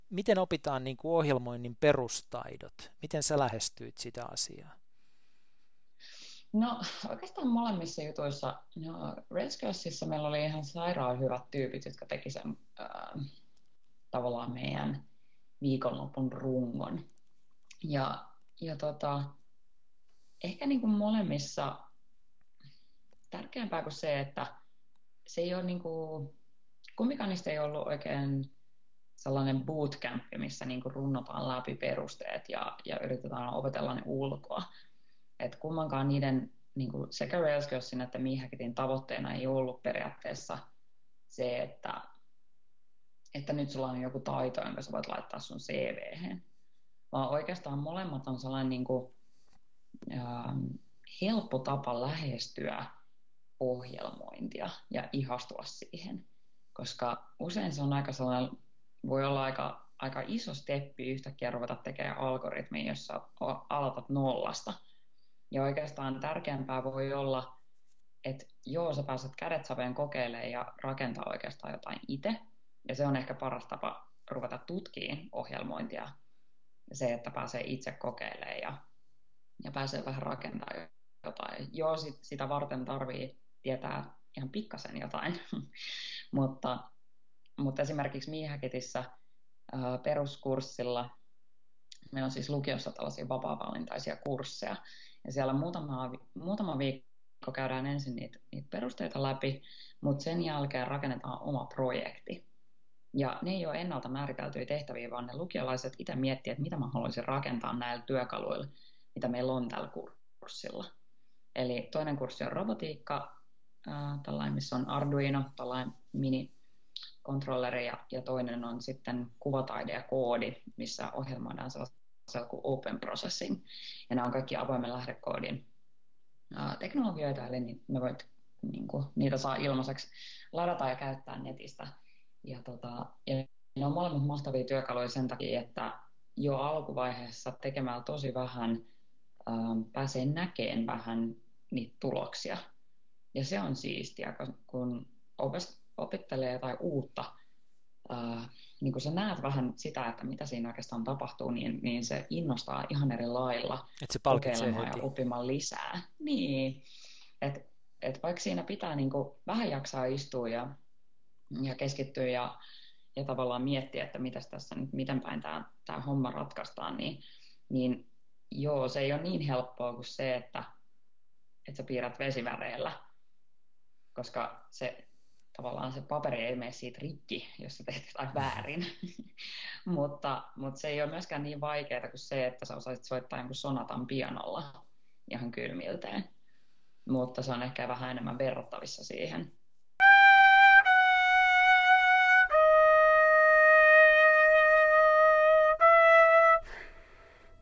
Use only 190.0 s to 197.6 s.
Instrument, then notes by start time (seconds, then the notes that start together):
trumpet
190.00 G5
190.84 F#5
192.50 D#5
195.79 E5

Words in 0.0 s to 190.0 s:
miten opitaan niin kuin ohjelmoinnin perustaidot. Miten sä lähestyit sitä asiaa? No oikeastaan molemmissa jutuissa. No, Railscrossissa meillä oli ihan sairaan hyvät tyypit, jotka teki sen äh, tavallaan meidän viikonlopun rungon. Ja, ja tota, ehkä niin kuin molemmissa tärkeämpää kuin se, että se ei ole niin kuin, kummikaan niistä ei ollut oikein sellainen bootcamp, missä niin kuin runnotaan läpi perusteet ja, ja yritetään opetella ne ulkoa. Et kummankaan niiden niin kuin sekä Railscrossin että Mihäkitin tavoitteena ei ollut periaatteessa se, että, että nyt sulla on joku taito, jonka sä voit laittaa sun cv Vaan oikeastaan molemmat on sellainen niin kuin, ähm, helppo tapa lähestyä ohjelmointia ja ihastua siihen. Koska usein se on aika sellainen, voi olla aika, aika iso steppi yhtäkkiä ruveta tekemään algoritmiin, jossa aloitat nollasta. Ja oikeastaan tärkeämpää voi olla, että joo, sä pääset kädet saveen kokeilemaan ja rakentaa oikeastaan jotain itse. Ja se on ehkä paras tapa ruveta tutkiin ohjelmointia. Se, että pääsee itse kokeilemaan ja, ja pääsee vähän rakentamaan jotain. Joo, sit, sitä varten tarvii tietää ihan pikkasen jotain, mutta, mutta esimerkiksi Miihäketissä äh, peruskurssilla meillä on siis lukiossa tällaisia vapaa-valintaisia kursseja, ja siellä muutama, muutama viikko käydään ensin niitä, niitä perusteita läpi, mutta sen jälkeen rakennetaan oma projekti. Ja ne ei ole ennalta määriteltyjä tehtäviä, vaan ne lukiolaiset itse miettivät, että mitä mä haluaisin rakentaa näillä työkaluilla, mitä meillä on tällä kurssilla. Eli toinen kurssi on robotiikka, tällainen, missä on Arduino, tällainen mini kontrolleri ja, ja toinen on sitten kuvataide ja koodi, missä ohjelmoidaan sellaisella kuin Open Processing. Ja nämä on kaikki avoimen lähdekoodin ää, teknologioita, eli ne voit, niin kuin, niitä saa ilmaiseksi ladata ja käyttää netistä. Ja, tota, ja ne on molemmat mahtavia työkaluja sen takia, että jo alkuvaiheessa tekemällä tosi vähän ää, pääsee näkemään vähän niitä tuloksia ja se on siistiä, kun opettelee jotain uutta, niin kun sä näet vähän sitä, että mitä siinä oikeastaan tapahtuu, niin, niin se innostaa ihan eri lailla Et se kokeilemaan heti. ja oppimaan lisää. Niin, että et vaikka siinä pitää niin vähän jaksaa istua ja, ja keskittyä ja, ja tavallaan miettiä, että mitäs tässä nyt, miten päin tämä, tämä homma ratkaistaan, niin, niin joo, se ei ole niin helppoa kuin se, että, että sä piirrät vesiväreillä koska se tavallaan se paperi ei mene siitä rikki, jos sä teet jotain väärin. mutta, mutta se ei ole myöskään niin vaikeaa kuin se, että sä osaisit soittaa jonkun sonatan pianolla ihan kylmilteen. Mutta se on ehkä vähän enemmän verrattavissa siihen,